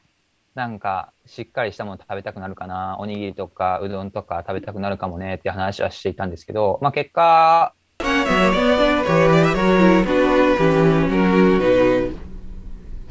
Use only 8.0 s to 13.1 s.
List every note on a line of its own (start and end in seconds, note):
8.00 8.25 A#3
8.00 8.26 C#4
8.00 8.78 C#5
8.00 8.25 F#5
8.25 8.53 F#3
8.25 8.39 B3
8.25 8.50 E5
8.42 8.55 A#3
8.52 9.04 B3
8.52 8.78 B3
8.52 9.03 D5
8.78 9.03 D4
8.78 9.55 B4
9.03 9.54 E3
9.03 9.55 G4
9.03 9.29 C#5
9.32 9.44 D5
9.44 9.54 E5
9.54 10.04 F#3
9.54 9.79 F#4
9.54 10.06 A#4
9.54 10.05 C#5
9.79 10.04 E4
10.04 10.55 B3
10.04 10.57 D4
10.04 10.57 F#4
10.04 11.08 B4
10.57 11.08 E3
10.57 11.59 C#4
10.57 11.07 G4
11.07 11.58 F#3
11.07 12.09 F#4
11.07 11.59 A#4
11.58 12.09 B2
11.58 12.10 D#4
11.58 12.10 B4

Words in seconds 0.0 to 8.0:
なんか、しっかりしたもの食べたくなるかな。おにぎりとか、うどんとか食べたくなるかもねっていう話はしていたんですけど、まあ、結果